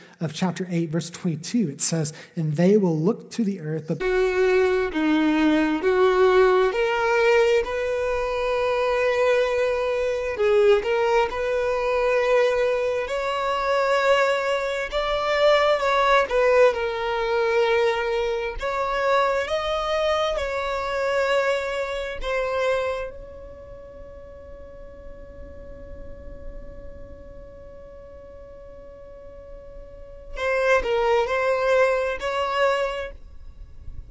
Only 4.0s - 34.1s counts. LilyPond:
\new Staff \with { instrumentName = "violin" } { \time 4/4 \tempo 4 = 66 fis'4 dis'4 fis'4 ais'4 | b'2. gis'8 ais'8 | b'2 cis''2 | d''4 cis''8 b'8 ais'2 |
cis''4 dis''4 cis''2 | c''4 cis''2.~ | cis''1~ | cis''4 c''8 ais'8 c''4 cis''4 | }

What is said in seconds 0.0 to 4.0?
of chapter 8, verse 22, it says, And they will look to the earth, but